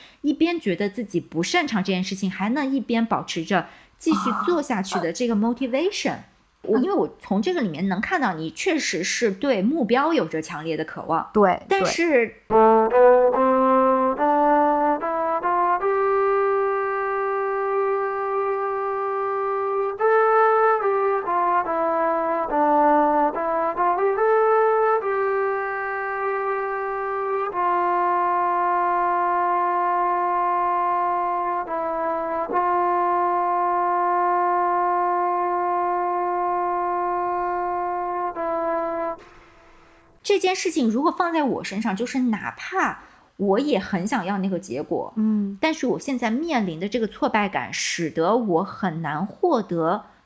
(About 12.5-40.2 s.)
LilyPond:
\new Staff \with { instrumentName = "trombone" } { \time 4/4 \tempo 4 = 72 a8 b8 c'4 d'4 e'8 f'8 | g'1~ | g'4 a'4 g'8 f'8 e'4 | d'4 e'8 f'16 g'16 a'4 g'4~ |
g'2 f'2~ | f'2. e'4 | f'1~ | f'2. e'4 | }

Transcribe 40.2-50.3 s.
这件事情如果放在我身上，就是哪怕我也很想要那个结果，嗯，但是我现在面临的这个挫败感，使得我很难获得